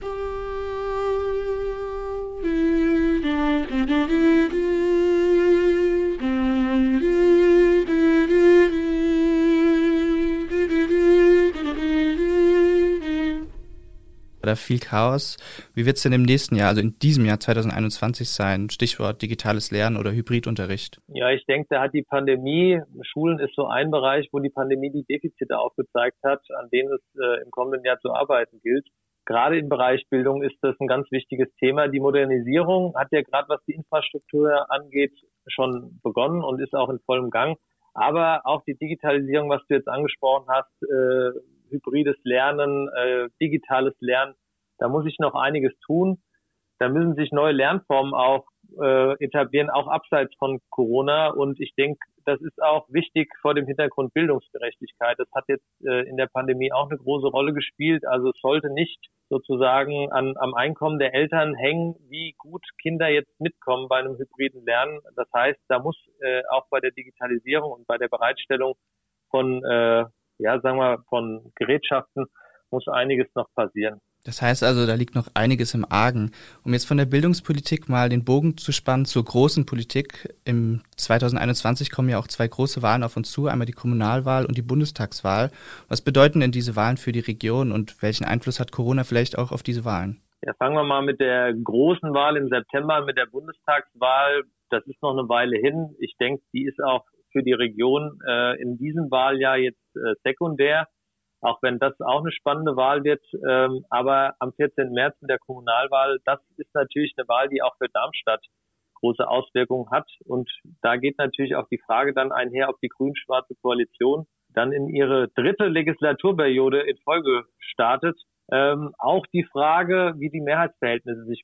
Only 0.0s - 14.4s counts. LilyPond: \new Staff \with { instrumentName = "viola" } { \time 4/4 \tempo 4 = 143 g'1~ | g'4.~ g'16 e'2 d'16~ | d'8. c'8 d'8 e'4 f'4~ f'16~ | f'2~ f'8. c'4~ c'16~ |
c'8. f'2 e'4 f'16~ | f'8. e'2.~ e'16~ | e'4 f'8 e'8 f'4. dis'16 d'16 | dis'4 f'2 dis'4 | }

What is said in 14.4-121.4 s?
da viel Chaos. Wie wird es denn im nächsten Jahr, also in diesem Jahr 2021 sein? Stichwort digitales Lernen oder Hybridunterricht. Ja, ich denke, da hat die Pandemie, Schulen ist so ein Bereich, wo die Pandemie die Defizite aufgezeigt hat, an denen es äh, im kommenden Jahr zu arbeiten gilt gerade im Bereich Bildung ist das ein ganz wichtiges Thema. Die Modernisierung hat ja gerade was die Infrastruktur angeht schon begonnen und ist auch in vollem Gang. Aber auch die Digitalisierung, was du jetzt angesprochen hast, äh, hybrides Lernen, äh, digitales Lernen, da muss ich noch einiges tun. Da müssen sich neue Lernformen auch äh, etablieren, auch abseits von Corona. Und ich denke, das ist auch wichtig vor dem Hintergrund Bildungsgerechtigkeit. Das hat jetzt äh, in der Pandemie auch eine große Rolle gespielt. Also es sollte nicht sozusagen an, am Einkommen der Eltern hängen, wie gut Kinder jetzt mitkommen bei einem hybriden Lernen. Das heißt, da muss äh, auch bei der Digitalisierung und bei der Bereitstellung von, äh, ja, sagen wir, von Gerätschaften muss einiges noch passieren. Das heißt also, da liegt noch einiges im Argen. Um jetzt von der Bildungspolitik mal den Bogen zu spannen zur großen Politik. Im 2021 kommen ja auch zwei große Wahlen auf uns zu, einmal die Kommunalwahl und die Bundestagswahl. Was bedeuten denn diese Wahlen für die Region und welchen Einfluss hat Corona vielleicht auch auf diese Wahlen? Ja, fangen wir mal mit der großen Wahl im September, mit der Bundestagswahl. Das ist noch eine Weile hin. Ich denke, die ist auch für die Region äh, in diesem Wahljahr jetzt äh, sekundär auch wenn das auch eine spannende Wahl wird. Ähm, aber am 14. März in der Kommunalwahl, das ist natürlich eine Wahl, die auch für Darmstadt große Auswirkungen hat. Und da geht natürlich auch die Frage dann einher, ob die grün-schwarze Koalition dann in ihre dritte Legislaturperiode in Folge startet. Ähm, auch die Frage, wie die Mehrheitsverhältnisse sich